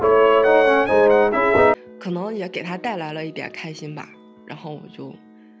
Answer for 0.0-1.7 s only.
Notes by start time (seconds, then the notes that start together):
0.00 A3 E4 C#5
0.43 D#4 F#5
0.65 C#4
0.86 G#3 D#4 C5 G#5
1.09 F#5
1.32 C#4 E4 G#4 E5
1.56 B3 D#4